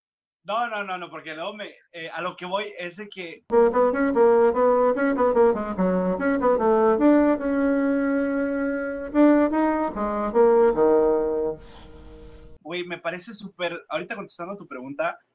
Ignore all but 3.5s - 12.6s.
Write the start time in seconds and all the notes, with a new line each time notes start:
3.50 A#3
3.72 B3
3.92 C#4
4.14 A#3
4.53 B3
4.95 C#4
5.15 B3
5.33 A#3
5.54 G#3
5.77 F#3
6.18 C#4
6.41 B3
6.57 A3
6.97 D4
7.38 C#4
9.12 D4
9.50 D#4
9.95 G#3
10.32 A#3
10.74 D#3